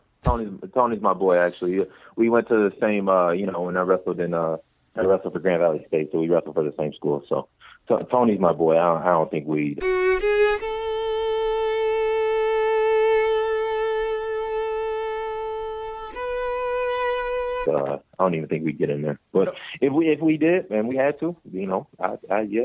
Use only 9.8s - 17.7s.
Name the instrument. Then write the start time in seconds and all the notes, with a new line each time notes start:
violin
9.81 F#4
10.20 G#4
10.59 A4
16.14 B4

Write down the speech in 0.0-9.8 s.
Tony's Tony's my boy. Actually, we went to the same. uh, You know, when I wrestled in uh, I wrestled for Grand Valley State, so we wrestled for the same school. So. So Tony's my boy. I don't, I don't think we'd.